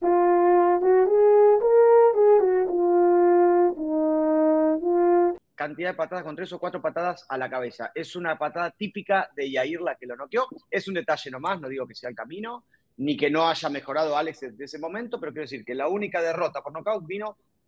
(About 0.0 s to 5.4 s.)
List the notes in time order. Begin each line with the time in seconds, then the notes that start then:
0.01 F4
0.81 F#4
1.06 G#4
1.60 A#4
2.14 G#4
2.40 F#4
2.68 F4
3.76 D#4
4.81 F4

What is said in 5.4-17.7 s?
cantidad de patadas, con tres o cuatro patadas a la cabeza. Es una patada típica de Yair la que lo noqueó. Es un detalle nomás, no digo que sea el camino, ni que no haya mejorado Alex desde ese momento, pero quiero decir que la única derrota por nocaut vino